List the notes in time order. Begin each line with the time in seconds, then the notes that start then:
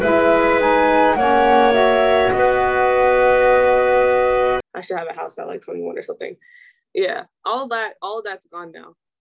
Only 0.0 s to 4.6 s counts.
0.00 G#3 E4 B4 E5
0.59 D#4 G#5
1.14 A#3 C#4 C#5 F#5
1.71 F#4 E5
2.31 B3 B4 D#5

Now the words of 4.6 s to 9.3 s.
I should have a house at like 21 or something. Yeah, all that, all of that's gone now.